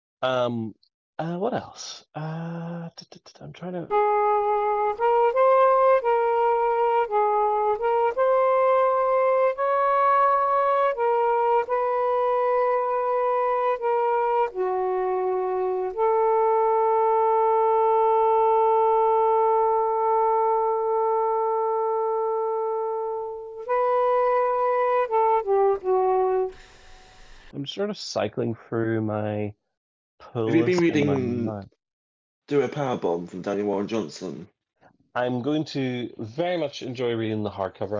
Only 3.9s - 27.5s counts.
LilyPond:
\new Staff \with { instrumentName = "saxophone" } { \time 4/4 \tempo 4 = 85 gis'4. ais'8 c''4 ais'4~ | ais'8 gis'4 ais'8 c''2 | cis''2 ais'4 b'4~ | b'2 ais'4 fis'4~ |
fis'4 a'2.~ | a'1~ | a'1 | b'2 a'8 g'8 fis'4 | }